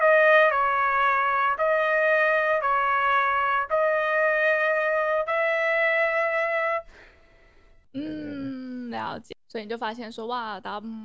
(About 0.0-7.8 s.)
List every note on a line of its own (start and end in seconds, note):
0.00 0.51 D#5
0.51 1.56 C#5
1.58 2.61 D#5
2.61 3.66 C#5
3.70 5.26 D#5
5.26 6.84 E5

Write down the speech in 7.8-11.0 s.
嗯，了解。所以你就发现说，哇，当